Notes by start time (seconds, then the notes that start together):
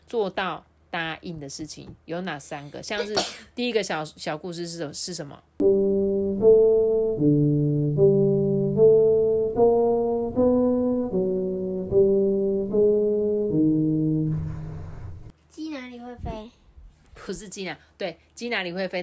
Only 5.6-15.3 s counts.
5.60 G3
6.40 A3
7.18 D3
7.96 G3
8.75 A3
9.55 A#3
10.35 B3
11.11 F#3
11.90 G3
12.71 G#3
13.49 D#3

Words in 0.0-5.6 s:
做到答应的事情有哪三个？像是第一个小小故事是什是什么？